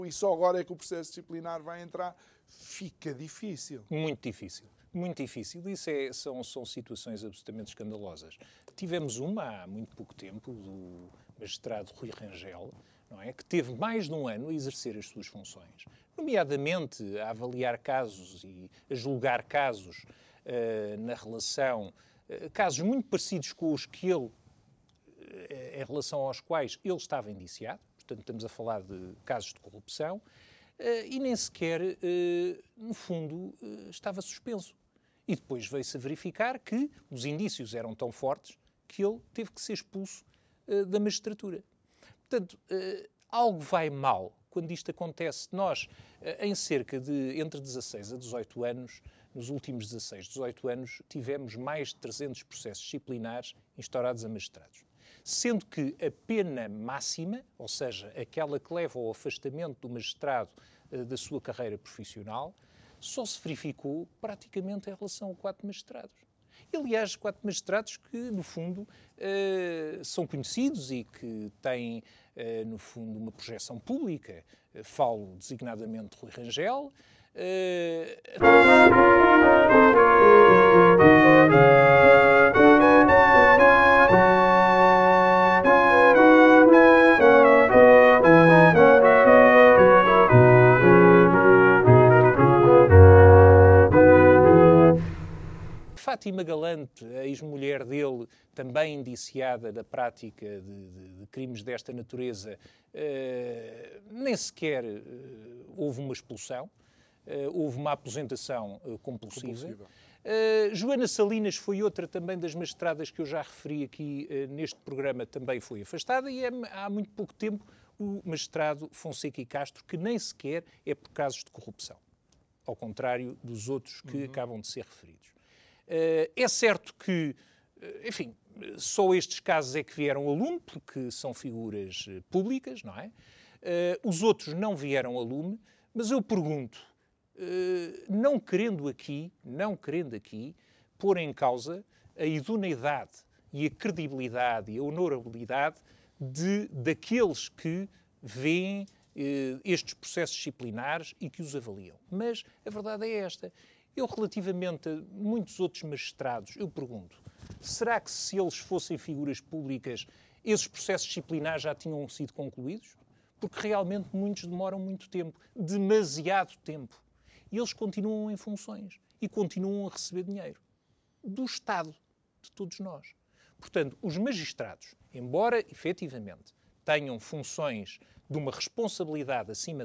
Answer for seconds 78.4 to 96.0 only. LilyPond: <<
  \new Staff \with { instrumentName = "trumpet" } { \time 4/4 \tempo 4 = 116 f''4 ais'4. c''8 cis''4~ | cis''4 dis''4 f''2 | fis''8 gis''8 a''4 gis''4 a''4~ | a''2 gis''4 fis''4 |
gis''4 fis''8 e''8 dis''4 gis''4 | fis''8 e''8 dis''4 cis''4 b'4~ | b'4 ais'4 gis'8 ais'16 b'16 gis'4 | fis'2 b'4 gis'4 | }
  \new Staff \with { instrumentName = "horn" } { \time 4/4 f'2~ f'8 a'8 ais'4~ | ais'4. c''8 cis''2 | a'8 b'8 cis''2.~ | cis''2~ cis''8 b'4.~ |
b'4 cis''4 b'2 | cis''4. b'4 ais'8 fis'4 | gis'4 fis'2 f'4 | cis'2 fis'4. e'8 | }
  \new Staff \with { instrumentName = "trombone" } { \time 4/4 cis'8 dis'8 f'4 dis'4 f'4~ | f'4 fis'4 gis'2 | fis'2 f'4 fis'4~ | fis'2 f'4 fis'4 |
e'4 cis'4 fis'4 e'8 dis'8 | cis'8 fis'2 e'8 dis'4 | cis'2 dis'4 cis'8 b8 | ais2 b2 | }
  \new Staff \with { instrumentName = "tuba" } { \time 4/4 ais8 c'8 cis'8 dis'8 cis'8 c'8 ais8 gis8 | fis8 f8 dis4 cis4 cis'4 | d'4 cis'8 b8 cis'4 fis4~ | fis2 cis'4 dis'4 |
e'4 ais4 b4 e4 | ais4 b4 fis4 b,4 | f4 fis4 b,4 cis4 | fis,2 dis4 e4 | }
>>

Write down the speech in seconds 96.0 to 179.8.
Fátima Galante, a ex-mulher dele, também indiciada da prática de, de, de crimes desta natureza, uh, nem sequer uh, houve uma expulsão, houve uma aposentação compulsiva. compulsiva. Uh, Joana Salinas foi outra também das magistradas que eu já referi aqui uh, neste programa, também foi afastada, e é, há muito pouco tempo o magistrado Fonseca e Castro, que nem sequer é por casos de corrupção, ao contrário dos outros que uhum. acabam de ser referidos. Uh, é certo que, enfim, só estes casos é que vieram a lume, porque são figuras públicas, não é? os outros não vieram a lume, mas eu pergunto, eh, não querendo aqui, não querendo aqui, pôr em causa a idoneidade e a credibilidade e a honorabilidade de, daqueles que veem eh, estes processos disciplinares e que os avaliam. Mas a verdade é esta. Eu, relativamente a muitos outros magistrados, eu pergunto, será que se eles fossem figuras públicas, esses processos disciplinares já tinham sido concluídos? Porque realmente muitos demoram muito tempo, demasiado tempo e eles continuam em funções e continuam a receber dinheiro do Estado, de todos nós. Portanto, os magistrados, embora efetivamente tenham funções de uma responsabilidade acima